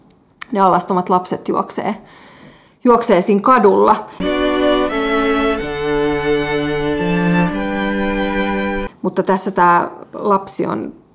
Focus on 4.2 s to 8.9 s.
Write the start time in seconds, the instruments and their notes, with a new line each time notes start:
4.20 cello B3, viola D4, violin F#4 D5
4.89 cello A3, viola C#4, violin A4 E5
5.57 cello D3, viola D4, violin F#5
6.97 cello F3, violin A5
7.50 cello G3, violin B4 G5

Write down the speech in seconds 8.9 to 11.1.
Mutta tässä tämä lapsi on